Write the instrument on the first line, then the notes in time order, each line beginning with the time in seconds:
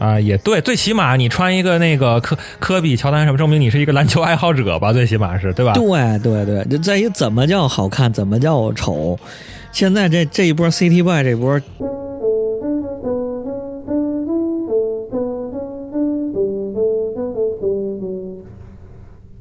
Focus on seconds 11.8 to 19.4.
tuba
11.80 C#4
12.20 A3
12.60 D4
12.81 C#4
13.03 B3
13.44 C#4
13.87 D4
14.26 E4
14.67 A3
15.11 B3
15.51 C#4
15.92 D4
16.34 G3
16.74 A3
17.15 B3
17.34 A3
17.61 G3
18.00 F#3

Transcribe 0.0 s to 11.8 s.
啊，也对，最起码你穿一个那个科科比、乔丹什么，证明你是一个篮球爱好者吧？最起码是对吧？对对对，就在于怎么叫好看，怎么叫丑。现在这这一波 CT boy 这波，